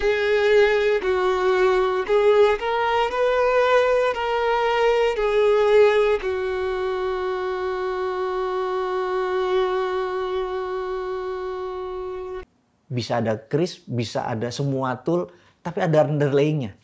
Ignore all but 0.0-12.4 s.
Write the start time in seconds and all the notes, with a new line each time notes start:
0.00 G#4
1.02 F#4
2.07 G#4
2.59 A#4
3.10 B4
4.14 A#4
5.16 G#4
6.22 F#4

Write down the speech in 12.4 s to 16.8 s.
bisa ada kris, bisa ada semua tool, tapi ada underlaying-nya.